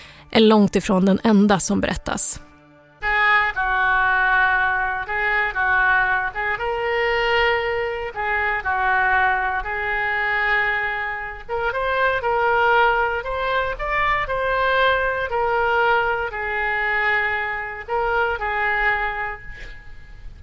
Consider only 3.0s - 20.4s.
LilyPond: \new Staff \with { instrumentName = "oboe" } { \time 4/4 \tempo 4 = 117 gis'4 fis'2. | gis'4 fis'4. gis'8 ais'4~ | ais'2 gis'4 fis'4~ | fis'4 gis'2.~ |
gis'8 ais'8 c''4 ais'2 | c''4 d''4 c''2 | ais'2 gis'2~ | gis'4 ais'4 gis'2 | }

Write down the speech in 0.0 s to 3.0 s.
är långt ifrån den enda som berättas.